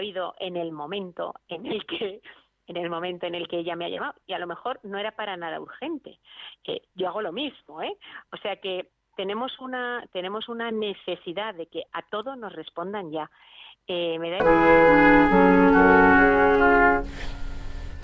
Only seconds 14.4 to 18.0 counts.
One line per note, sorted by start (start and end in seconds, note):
14.40 15.28 E3
14.40 14.86 E4
14.40 15.72 G#4
14.40 15.27 B4
14.86 15.29 D4
15.29 15.72 F#3
15.29 17.03 C#4
15.29 16.16 A4
15.72 16.16 F#2
15.72 16.58 F#4
16.16 17.03 C#3
16.16 17.03 G#4
16.58 17.02 F4